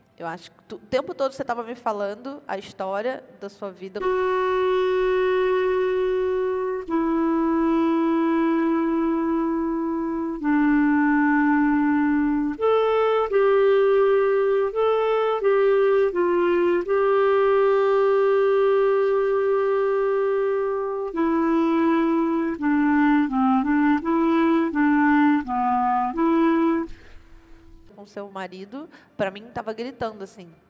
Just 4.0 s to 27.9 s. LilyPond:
\new Staff \with { instrumentName = "clarinet" } { \time 4/4 \tempo 4 = 84 fis'1 | e'1~ | e'4 d'2. | a'4 g'2 a'4 |
g'4 f'4 g'2~ | g'1 | e'2 d'4 c'8 d'8 | e'4 d'4 b4 e'4 | }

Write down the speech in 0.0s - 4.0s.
Eu acho que o tempo todo você estava me falando a história da sua vida